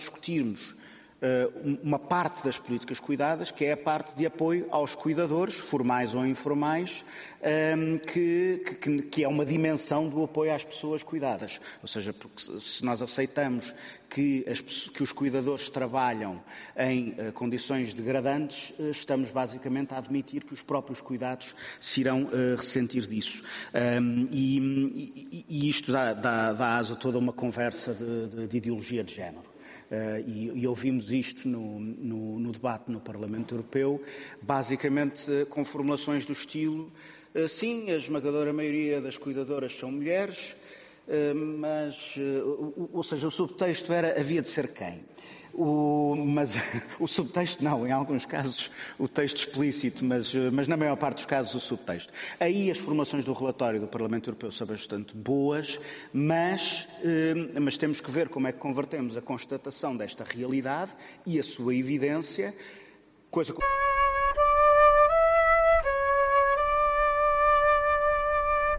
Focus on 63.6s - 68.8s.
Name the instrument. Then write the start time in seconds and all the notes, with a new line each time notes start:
flute
63.60 C#5
64.36 D5
65.08 E5
65.83 C#5
66.56 D5